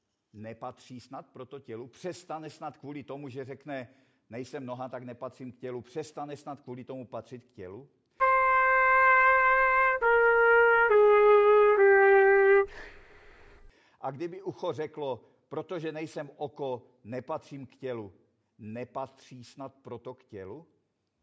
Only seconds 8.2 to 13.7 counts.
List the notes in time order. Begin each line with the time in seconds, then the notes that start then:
8.20 C5
10.01 A#4
10.89 G#4
11.77 G4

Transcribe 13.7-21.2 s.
A kdyby ucho řeklo, protože nejsem oko, nepatřím k tělu, nepatří snad proto k tělu?